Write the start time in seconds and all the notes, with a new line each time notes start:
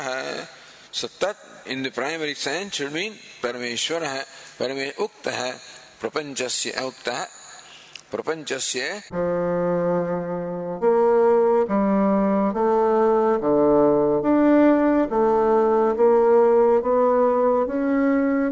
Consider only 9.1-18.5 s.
9.12 F3
10.80 A#3
11.68 G3
12.53 A3
13.40 D3
14.22 D4
15.10 A3
15.96 A#3
16.81 B3
17.66 C#4